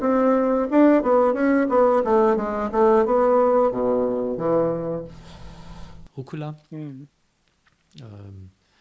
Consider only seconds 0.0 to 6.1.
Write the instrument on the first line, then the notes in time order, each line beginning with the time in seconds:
bassoon
0.00 C4
0.70 D4
1.02 B3
1.33 C#4
1.69 B3
2.04 A3
2.36 G#3
2.72 A3
3.05 B3
3.71 B2
4.37 E3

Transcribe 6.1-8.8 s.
Rucola, Mhm. ähm,